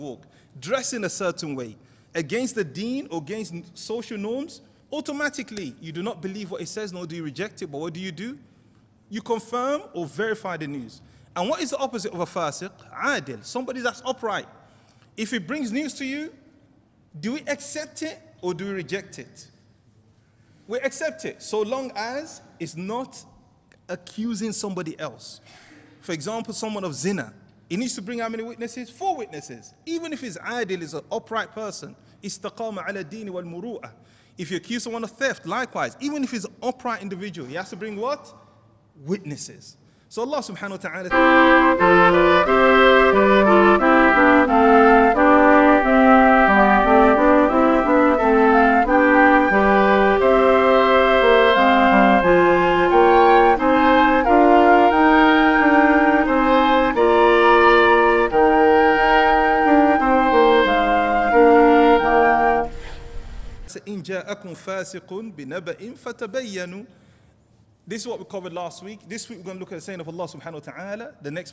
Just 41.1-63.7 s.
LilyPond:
<<
  \new Staff \with { instrumentName = "flute" } { \time 4/4 \tempo 4 = 89 c''4. d''8 e''4 d''4 | e''4 f''4 d''4 e''4 | d''4. e''4. f''8 g''8~ | g''4. e''2 f''8~ |
f''8 gis''4 g''4 gis''4 f''8~ | f''8 g''2 gis''4 ais''8~ | ais''4. g''2~ g''8~ | g''4 f''2 g''4 | }
  \new Staff \with { instrumentName = "oboe" } { \time 4/4 g'4 a'8 b'8 c''4 b'8 a'8 | g'4 a'4 g'2~ | g'2~ g'8 a'4 g'8~ | g'8 b'4 c''2~ c''8~ |
c''4. cis''4 c''4 ais'8~ | ais'2~ ais'8 c''4 d''8~ | d''4. ais'2~ ais'8 | c''2 ais'2 | }
  \new Staff \with { instrumentName = "clarinet" } { \time 4/4 e'4 f'4 g'4. f'8 | e'8 d'8 c'4 d'4 c'4 | b8 c'8 d'8 e'8 d'8 c'4 d'8~ | d'8 g'2. c'8~ |
c'8 f'2 dis'4 f'8~ | f'8 dis'2. f'8~ | f'4. dis'2~ dis'8~ | dis'2 d'4 ais4 | }
  \new Staff \with { instrumentName = "bassoon" } { \time 4/4 c'4 f4 c'4 g4 | c'8 b8 a4 b4 c'4 | g8 a8 b8 c'8 b8 a4 b8~ | b8 g4 c'4. ais8 gis8 |
g8 f4 ais4 c'4 d'8~ | d'8 dis'4 d'4 c'4 ais8~ | ais4. dis4 dis'4 d'8 | c'8 ais8 gis4 ais4 dis4 | }
>>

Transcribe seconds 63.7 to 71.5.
said, إِن جَاءَكُمْ فَاسِقٌ بِنَبَإٍ فَتَبَيَّنُوا this is what we covered last week. This week we're going to look at the saying of Allah subhanahu wa ta'ala, the next